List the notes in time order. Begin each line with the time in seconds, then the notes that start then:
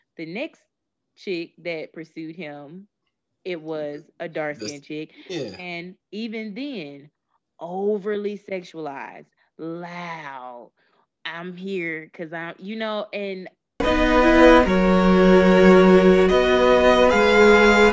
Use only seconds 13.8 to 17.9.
13.80 D#4 B4 D#5
13.87 B3
14.22 E4
14.63 F#3 F#4 A#4 C#5
16.28 B3 B4 D#5
17.09 G#3 G#4 F5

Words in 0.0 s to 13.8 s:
The next chick that pursued him, it was a dark skinned chick. Yeah. And even then, overly sexualized, loud. I'm here because I'm, you know, and